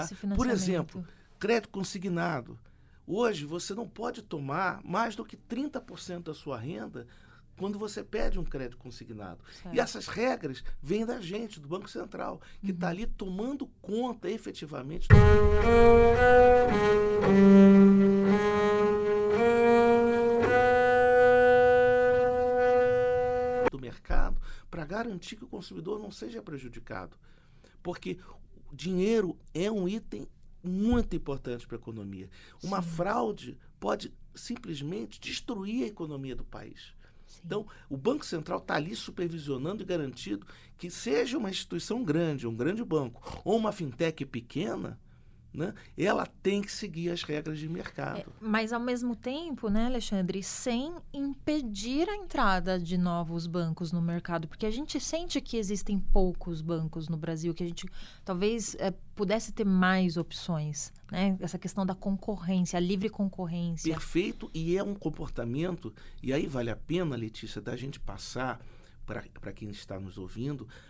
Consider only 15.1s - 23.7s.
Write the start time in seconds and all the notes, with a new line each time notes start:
15.10 G#3
15.63 A#3
16.16 B3
16.70 G#3
17.24 G3
18.31 G#3
19.36 A#3
20.45 B3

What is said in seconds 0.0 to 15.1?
esse financiamento. Por exemplo, crédito consignado. Hoje você não pode tomar mais do que 30% da sua renda quando você pede um crédito consignado. Certo. E essas regras vêm da gente, do Banco Central, que está ali tomando conta efetivamente